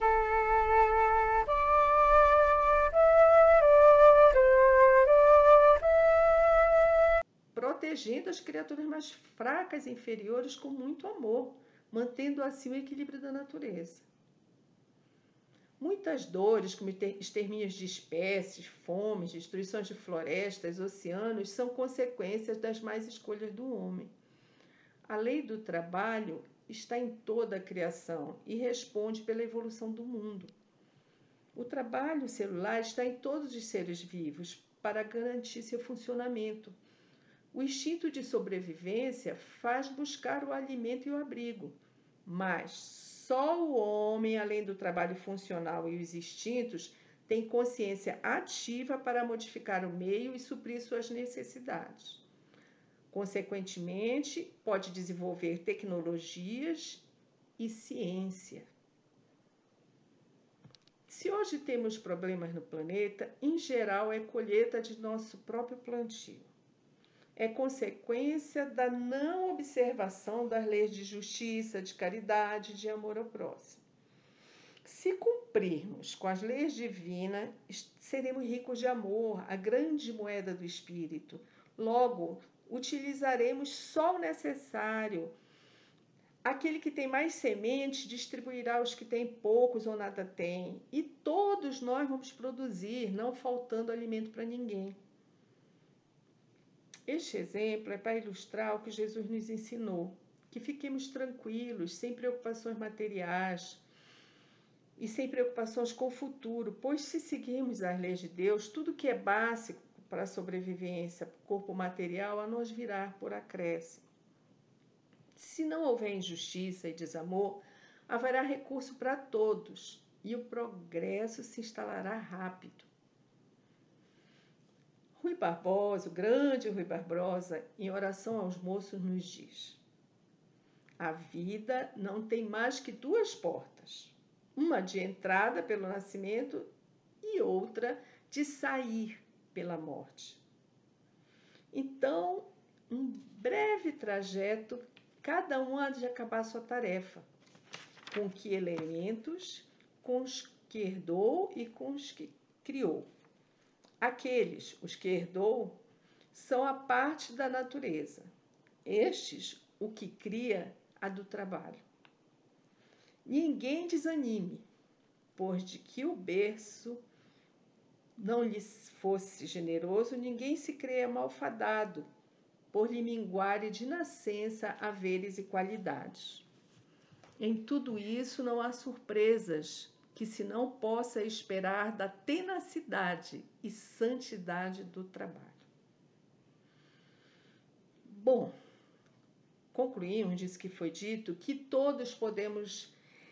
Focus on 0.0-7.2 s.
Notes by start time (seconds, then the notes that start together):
0.00 A4
1.46 D5
2.91 E5
3.61 D5
4.34 C5
5.05 D5
5.81 E5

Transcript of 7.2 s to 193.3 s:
protegendo as criaturas mais fracas e inferiores com muito amor, mantendo assim o equilíbrio da natureza. Muitas dores, como extermínios de espécies, fomes, destruições de florestas, oceanos, são consequências das más escolhas do homem. A lei do trabalho está em toda a criação e responde pela evolução do mundo. O trabalho celular está em todos os seres vivos para garantir seu funcionamento. O instinto de sobrevivência faz buscar o alimento e o abrigo, mas só o homem, além do trabalho funcional e os instintos, tem consciência ativa para modificar o meio e suprir suas necessidades. Consequentemente, pode desenvolver tecnologias e ciência. Se hoje temos problemas no planeta, em geral é colheita de nosso próprio plantio. É consequência da não observação das leis de justiça, de caridade, de amor ao próximo. Se cumprirmos com as leis divinas, seremos ricos de amor, a grande moeda do espírito. Logo, utilizaremos só o necessário. Aquele que tem mais sementes distribuirá os que têm poucos ou nada têm, e todos nós vamos produzir, não faltando alimento para ninguém. Este exemplo é para ilustrar o que Jesus nos ensinou, que fiquemos tranquilos, sem preocupações materiais e sem preocupações com o futuro, pois se seguirmos as leis de Deus, tudo que é básico para a sobrevivência, corpo material, a nos virar por acréscimo. Se não houver injustiça e desamor, haverá recurso para todos e o progresso se instalará rápido. Rui Barbosa, o grande Rui Barbosa, em oração aos moços, nos diz: A vida não tem mais que duas portas, uma de entrada pelo nascimento e outra de sair pela morte. Então, um breve trajeto, cada um há de acabar sua tarefa. Com que elementos? Com os que herdou e com os que criou. Aqueles, os que herdou, são a parte da natureza. Estes, o que cria, a do trabalho. Ninguém desanime, pois de que o berço não lhes fosse generoso, ninguém se creia malfadado, por lhe minguare de nascença haveres e qualidades. Em tudo isso não há surpresas que se não possa esperar da tenacidade e santidade do trabalho. Bom, concluímos, diz que foi dito, que todos podemos